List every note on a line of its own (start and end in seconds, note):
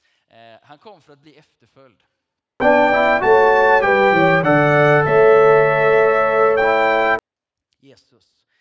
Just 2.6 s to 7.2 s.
2.60 3.22 B3
2.60 2.92 D4
2.60 3.22 D5
2.60 3.21 G5
2.92 3.19 E4
3.19 3.82 A3
3.19 3.81 F#4
3.19 3.84 C#5
3.19 3.81 A5
3.81 4.12 G3
3.81 4.42 G4
3.81 4.14 B4
3.81 4.42 G5
4.12 4.42 E3
4.12 4.43 C#5
4.42 5.04 D3
4.42 6.58 A4
4.42 5.04 D5
4.42 5.04 F#5
5.05 7.19 A3
5.05 7.19 C#5
5.05 6.56 E5
6.56 7.19 E4
6.56 7.17 G5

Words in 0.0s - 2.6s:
Eh, han kom för att bli efterföljd.